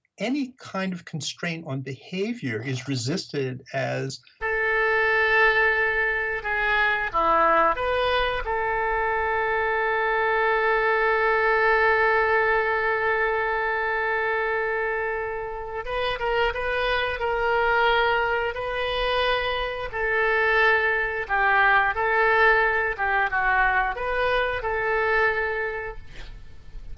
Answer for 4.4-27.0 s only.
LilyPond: \new Staff \with { instrumentName = "oboe" } { \time 4/4 \tempo 4 = 89 a'2. gis'4 | e'4 b'4 a'2~ | a'1~ | a'1~ |
a'4 b'8 ais'8 b'4 ais'4~ | ais'4 b'2 a'4~ | a'4 g'4 a'4. g'8 | fis'4 b'4 a'2 | }